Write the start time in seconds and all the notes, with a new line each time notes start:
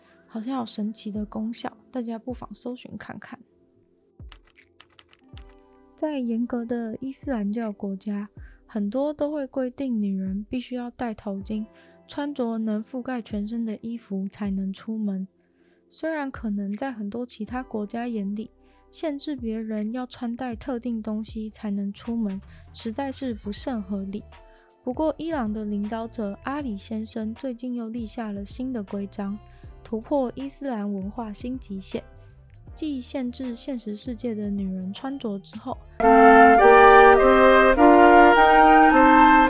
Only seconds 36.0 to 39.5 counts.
36.00 A3 C4 A4 F5
36.57 A#3 G4 D5 G5
37.15 C4 C5 D#5
37.76 D4 F4 A#4 F5
38.35 D#4 G5
38.90 C4 C5 A5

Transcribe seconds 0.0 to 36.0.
好像有神奇的功效，大家不妨搜寻看看。在严格的伊斯兰教国家，很多都会规定女人必须要戴头巾，穿着能覆盖全身的衣服才能出门。虽然可能在很多其他国家眼里，限制别人要穿戴特定东西才能出门，实在是不甚合理。不过，伊朗的领导者阿里先生最近又立下了新的规章，突破伊斯兰文化新极限，继限制现实世界的女人穿着之后，